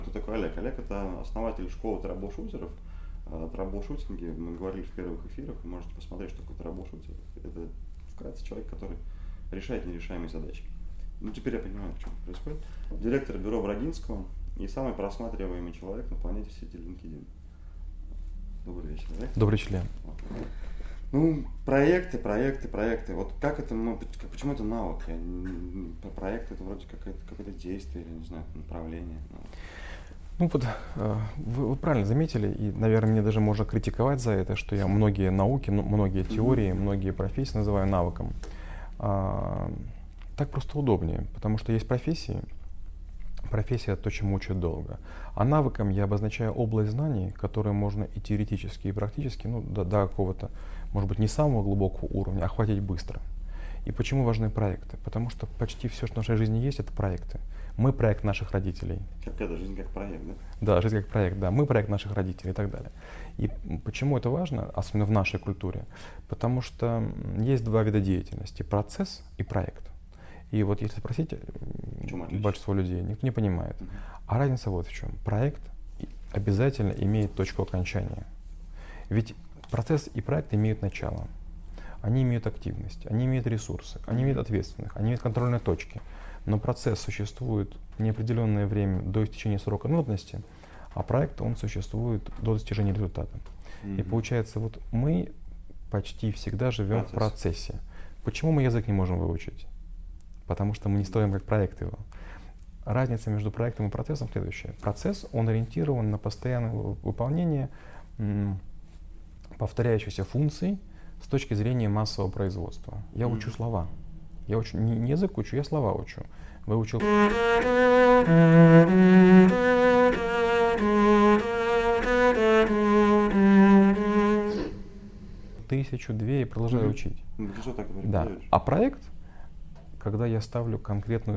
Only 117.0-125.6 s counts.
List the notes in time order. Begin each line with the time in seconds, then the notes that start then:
117.00 G#3
117.30 A#3
117.62 B3
118.26 E3
118.87 F#3
119.49 B3
120.15 A#3
120.79 G#3
121.40 A#3
122.04 B3
122.35 A3
122.67 G#3
123.32 G3
123.94 G#3